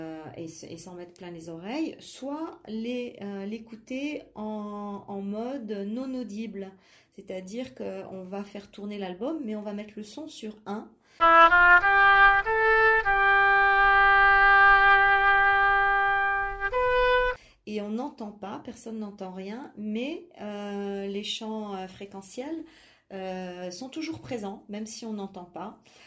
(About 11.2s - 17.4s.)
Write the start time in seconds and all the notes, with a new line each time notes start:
11.20 E4
11.49 F4
11.81 G4
12.45 A4
13.03 G4
16.72 B4